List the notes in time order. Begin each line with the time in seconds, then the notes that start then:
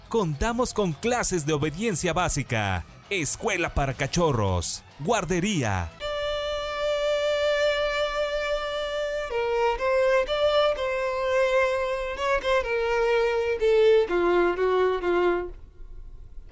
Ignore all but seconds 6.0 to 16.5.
6.00 D5
9.30 A#4
9.78 C5
10.27 D5
10.76 C5
12.16 C#5
12.42 C5
12.63 A#4
13.60 A4
14.09 F4
14.56 F#4
15.01 F4